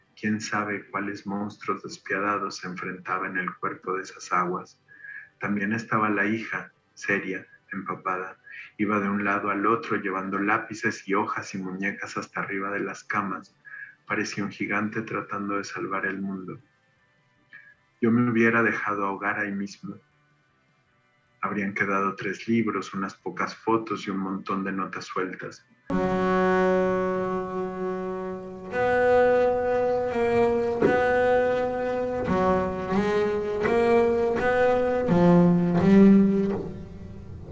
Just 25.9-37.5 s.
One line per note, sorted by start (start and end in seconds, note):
25.90 28.72 F#3
28.72 30.12 B3
30.12 30.82 A#3
30.85 32.26 B3
32.27 32.94 F#3
32.94 33.65 G#3
33.66 34.37 A#3
34.39 35.08 B3
35.08 35.79 F3
35.80 36.51 G3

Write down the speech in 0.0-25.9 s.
Quién sabe cuáles monstruos despiadados se enfrentaban en el cuerpo de esas aguas. También estaba la hija, seria, empapada. Iba de un lado al otro llevando lápices y hojas y muñecas hasta arriba de las camas. Parecía un gigante tratando de salvar el mundo. Yo me hubiera dejado ahogar ahí mismo. Habrían quedado tres libros, unas pocas fotos y un montón de notas sueltas